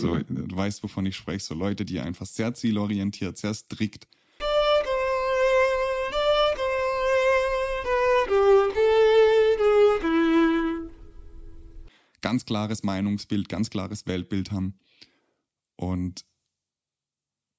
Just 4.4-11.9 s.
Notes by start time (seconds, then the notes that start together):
4.40 D5
4.84 C5
6.12 D5
6.56 C5
7.84 B4
8.28 G4
8.74 A4
9.57 G#4
10.02 E4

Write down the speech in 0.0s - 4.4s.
So, du weißt, wovon ich spreche, so Leute, die einfach sehr zielorientiert, sehr strikt,